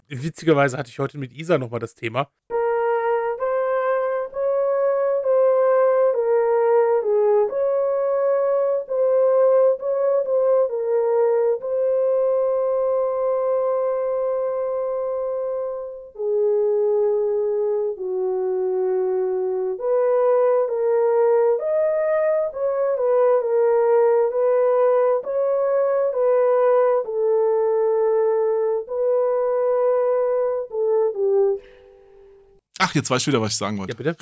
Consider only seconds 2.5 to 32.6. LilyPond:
\new Staff \with { instrumentName = "horn" } { \time 4/4 \tempo 4 = 66 ais'4 c''4 cis''4 c''4 | ais'4 gis'8 cis''4. c''4 | cis''8 c''8 ais'4 c''2~ | c''2. gis'4~ |
gis'4 fis'2 b'4 | ais'4 dis''4 cis''8 b'8 ais'4 | b'4 cis''4 b'4 a'4~ | a'4 b'2 a'8 g'8 | }